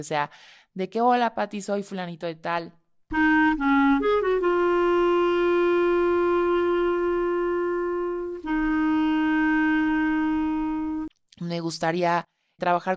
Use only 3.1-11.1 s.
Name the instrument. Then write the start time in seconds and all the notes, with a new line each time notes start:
clarinet
3.11 D#4
3.57 C#4
4.00 G#4
4.21 F#4
4.40 F4
8.43 D#4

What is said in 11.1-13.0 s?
me gustaría trabajar